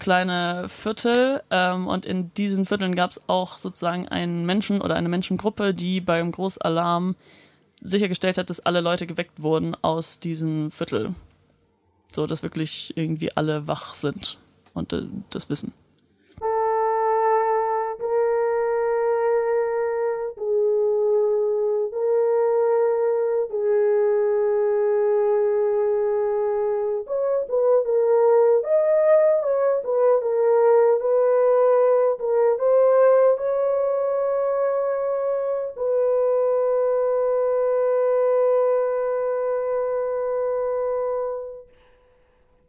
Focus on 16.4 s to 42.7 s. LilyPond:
\new Staff \with { instrumentName = "horn" } { \time 4/4 \tempo 4 = 76 a'2 ais'2~ | ais'4 gis'2 ais'4~ | ais'4 gis'2.~ | gis'4. cis''8 b'8 ais'4 dis''8~ |
dis''8 cis''8 b'8 ais'4 b'4. | ais'8 c''4 cis''2~ cis''8~ | cis''8 b'2.~ b'8~ | b'1 | }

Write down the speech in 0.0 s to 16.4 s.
kleine Viertel. Ähm, und in diesen Vierteln gab es auch sozusagen einen Menschen oder eine Menschengruppe, die beim Großalarm sichergestellt hat, dass alle Leute geweckt wurden aus diesem Viertel. So, dass wirklich irgendwie alle wach sind und äh, das wissen.